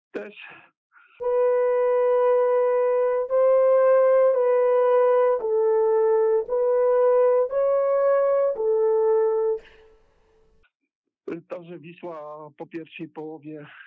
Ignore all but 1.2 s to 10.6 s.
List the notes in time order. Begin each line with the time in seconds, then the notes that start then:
1.20 B4
3.29 C5
4.34 B4
5.40 A4
6.48 B4
7.49 C#5
8.55 A4